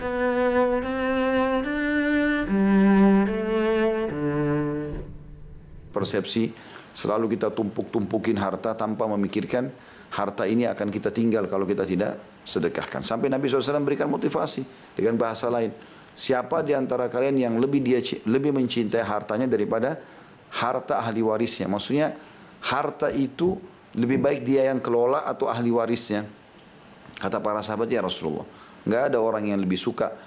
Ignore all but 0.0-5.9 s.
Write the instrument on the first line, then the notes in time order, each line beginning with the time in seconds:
cello
0.00 B3
0.82 C4
1.64 D4
2.48 G3
3.26 A3
4.10 D3